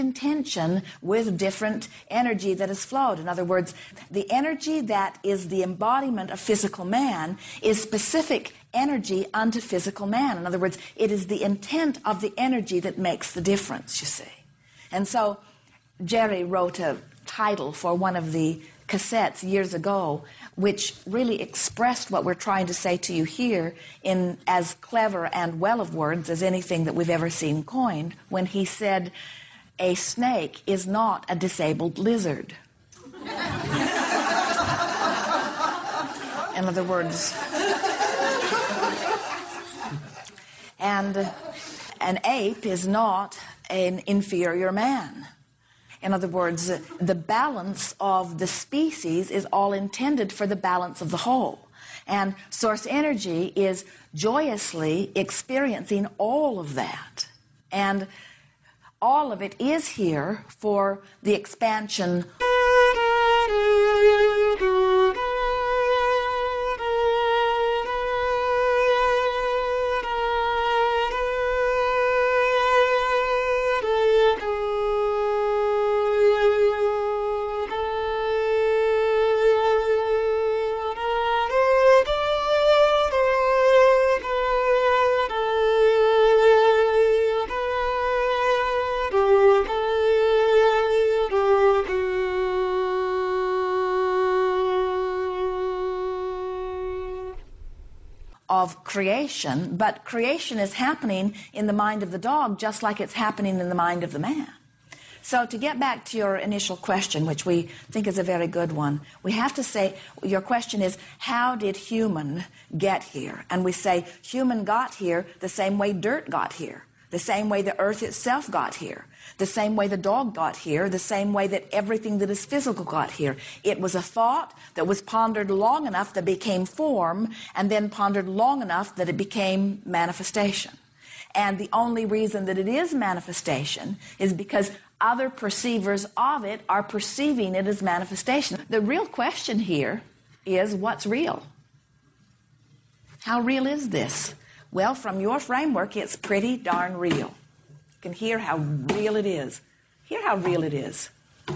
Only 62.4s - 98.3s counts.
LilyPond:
\new Staff \with { instrumentName = "violin" } { \time 4/4 \tempo 4 = 55 b'8 ais'8 gis'4 fis'8 b'4. | ais'4 b'2 ais'4 | b'2~ b'8 a'8 gis'4~ | gis'2 a'2~ |
a'4 ais'8 c''8 d''4 c''4 | b'4 a'2 b'4~ | b'8 g'8 a'4. g'8 fis'4~ | fis'1 | }